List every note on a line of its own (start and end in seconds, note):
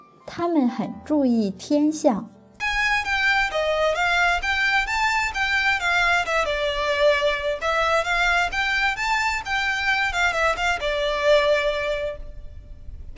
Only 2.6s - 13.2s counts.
2.60 3.04 G#5
3.04 3.50 G5
3.51 3.95 D#5
3.95 4.40 F5
4.42 4.86 G5
4.86 5.31 A5
5.34 5.79 G5
5.79 6.25 F5
6.25 6.45 E5
6.45 7.59 D5
7.61 8.04 E5
8.04 8.49 F5
8.51 8.96 G5
8.96 9.41 A5
9.45 10.12 G5
10.12 10.33 F5
10.33 10.55 E5
10.56 10.79 F5
10.80 12.16 D5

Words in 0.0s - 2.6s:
他们很注意天象，